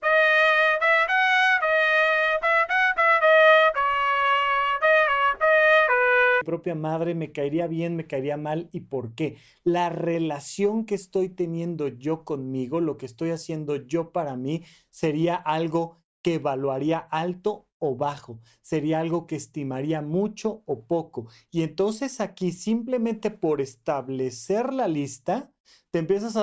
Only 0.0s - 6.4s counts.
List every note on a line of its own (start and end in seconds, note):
0.02 0.80 D#5
0.80 1.07 E5
1.07 1.61 F#5
1.61 2.41 D#5
2.41 2.68 E5
2.68 2.95 F#5
2.97 3.20 E5
3.20 3.74 D#5
3.75 4.81 C#5
4.81 5.07 D#5
5.07 5.34 C#5
5.40 5.88 D#5
5.88 6.41 B4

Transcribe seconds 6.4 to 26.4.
propia madre, me caería bien, me caería mal y por qué. La relación que estoy teniendo yo conmigo, lo que estoy haciendo yo para mí, sería algo que evaluaría alto o bajo, sería algo que estimaría mucho o poco. Y entonces aquí simplemente por establecer la lista, te empiezas a